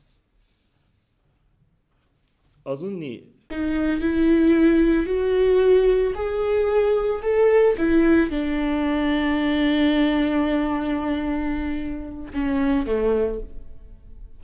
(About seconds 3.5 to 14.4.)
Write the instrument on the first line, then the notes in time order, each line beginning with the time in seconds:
viola
3.50 D#4
4.00 E4
5.06 F#4
6.14 G#4
7.22 A4
7.77 E4
8.30 D4
12.33 C#4
12.86 A3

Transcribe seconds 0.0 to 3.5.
أظني